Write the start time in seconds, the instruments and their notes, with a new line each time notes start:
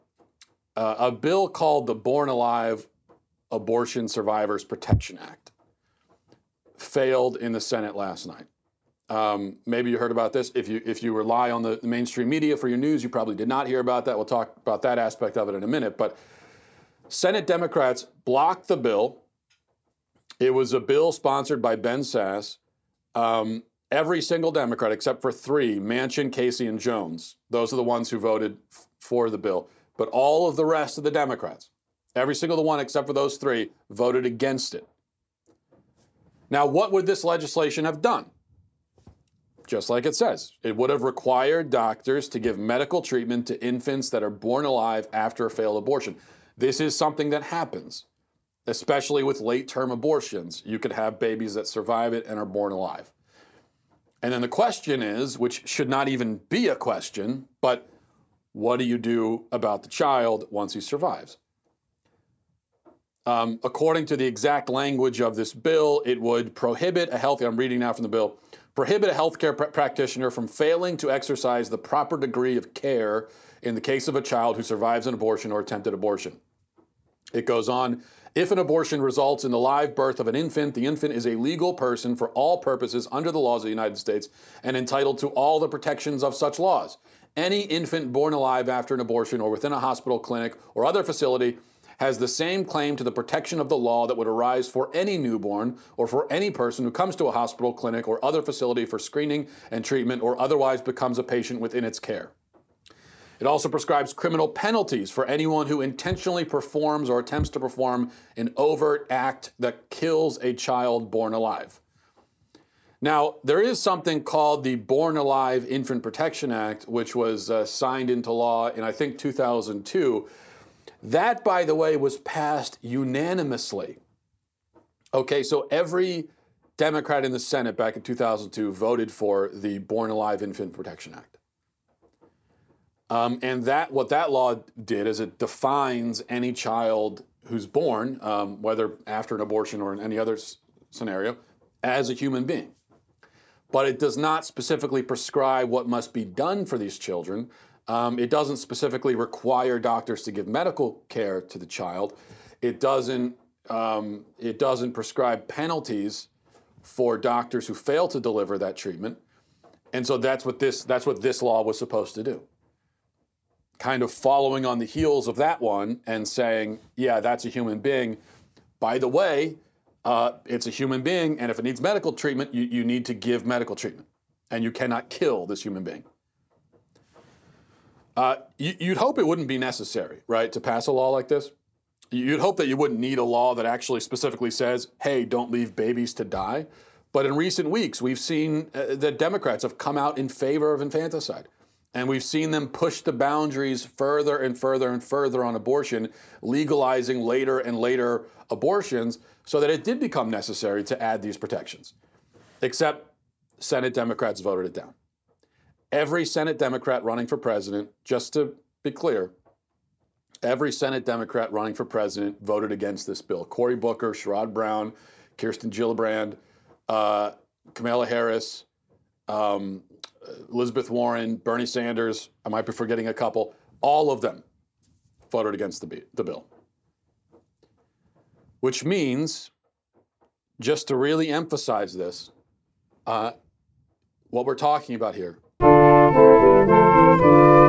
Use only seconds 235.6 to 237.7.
235.60 tuba D3, horn D4, saxophone F4, flute A4
236.11 tuba A3, horn C4, saxophone E4
236.40 tuba G3, horn B3
236.64 tuba F3, horn A3, saxophone A4, flute C5
236.92 tuba E3, horn C4
237.16 tuba D3, horn F4, saxophone B4, flute D5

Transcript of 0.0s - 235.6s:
Uh, a bill called the Born Alive Abortion Survivors Protection Act failed in the Senate last night. Um, maybe you heard about this. If you if you rely on the mainstream media for your news, you probably did not hear about that. We'll talk about that aspect of it in a minute. But Senate Democrats blocked the bill. It was a bill sponsored by Ben Sasse. Um, every single Democrat, except for three, Manchin, Casey, and Jones, those are the ones who voted f- for the bill. But all of the rest of the Democrats, every single one except for those three, voted against it. Now, what would this legislation have done? just like it says. It would have required doctors to give medical treatment to infants that are born alive after a failed abortion. This is something that happens, especially with late term abortions. You could have babies that survive it and are born alive. And then the question is, which should not even be a question, but what do you do about the child once he survives? Um, according to the exact language of this bill, it would prohibit a healthy, I'm reading now from the bill, prohibit a healthcare pr- practitioner from failing to exercise the proper degree of care in the case of a child who survives an abortion or attempted abortion. It goes on if an abortion results in the live birth of an infant, the infant is a legal person for all purposes under the laws of the United States and entitled to all the protections of such laws. Any infant born alive after an abortion or within a hospital, clinic, or other facility has the same claim to the protection of the law that would arise for any newborn or for any person who comes to a hospital, clinic, or other facility for screening and treatment or otherwise becomes a patient within its care. It also prescribes criminal penalties for anyone who intentionally performs or attempts to perform an overt act that kills a child born alive. Now, there is something called the Born Alive Infant Protection Act, which was uh, signed into law in, I think, 2002 that, by the way, was passed unanimously. Okay, so every Democrat in the Senate back in 2002 voted for the Born Alive Infant Protection Act. Um, and that what that law did is it defines any child who's born, um, whether after an abortion or in any other s- scenario, as a human being. But it does not specifically prescribe what must be done for these children, um, it doesn't specifically require doctors to give medical care to the child. It doesn't. Um, it doesn't prescribe penalties for doctors who fail to deliver that treatment. And so that's what this that's what this law was supposed to do. Kind of following on the heels of that one and saying, yeah, that's a human being. By the way, uh, it's a human being, and if it needs medical treatment, you, you need to give medical treatment. And you cannot kill this human being. Uh, you'd hope it wouldn't be necessary, right, to pass a law like this. You'd hope that you wouldn't need a law that actually specifically says, hey, don't leave babies to die. But in recent weeks, we've seen uh, that Democrats have come out in favor of infanticide. And we've seen them push the boundaries further and further and further on abortion, legalizing later and later abortions, so that it did become necessary to add these protections. Except Senate Democrats voted it down. Every Senate Democrat running for president, just to be clear, every Senate Democrat running for president voted against this bill. Cory Booker, Sherrod Brown, Kirsten Gillibrand, uh, Kamala Harris, um, Elizabeth Warren, Bernie Sanders, I might be forgetting a couple, all of them voted against the, the bill. Which means, just to really emphasize this, uh, what we're talking about here